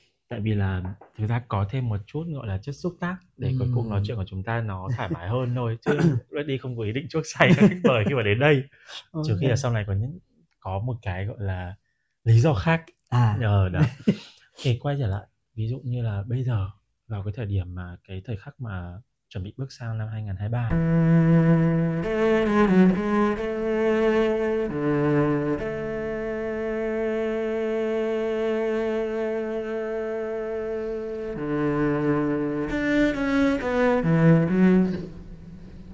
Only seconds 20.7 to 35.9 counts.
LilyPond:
\new Staff \with { instrumentName = "cello" } { \time 4/4 \tempo 4 = 135 e2. a4 | gis8 fis8 gis4 a2~ | a4 d2 a4~ | a1~ |
a1~ | a1 | d2. d'4 | cis'4 b4 e4 fis4 | }